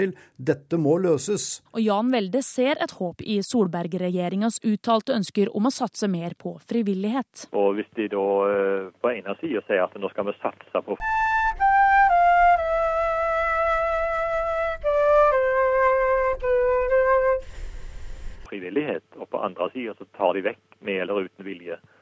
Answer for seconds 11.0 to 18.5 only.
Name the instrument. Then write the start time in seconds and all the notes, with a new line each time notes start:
flute
11.00 A5
11.59 G5
12.09 F5
12.56 E5
14.83 D5
15.31 C5
16.42 B4
16.89 C5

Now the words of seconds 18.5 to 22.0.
frivillighet, og på andre sida så tar de vekk med eller uten vilje